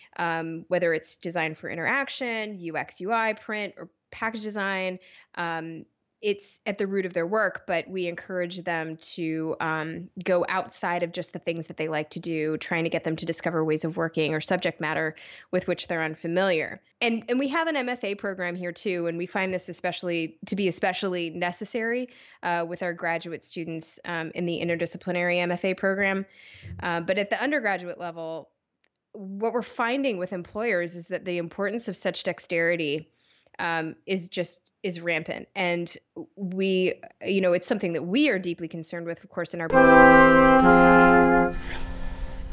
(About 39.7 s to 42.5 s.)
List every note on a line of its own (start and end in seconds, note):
39.70 40.60 E3
39.70 41.49 C4
39.70 40.63 G4
39.70 40.61 C5
40.61 41.51 F3
40.61 41.52 F4
40.61 41.51 G#4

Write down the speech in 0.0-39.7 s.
um, whether it's design for interaction, UX, UI, print, or package design. Um, it's at the root of their work, but we encourage them to um, go outside of just the things that they like to do, trying to get them to discover ways of working or subject matter with which they're unfamiliar. And and we have an MFA program here too, and we find this especially to be especially necessary uh, with our graduate students um, in the interdisciplinary MFA program. Uh, but at the undergraduate level, what we're finding with employers is that the importance of such dexterity um, is just is rampant. And we you know it's something that we are deeply concerned with of course in our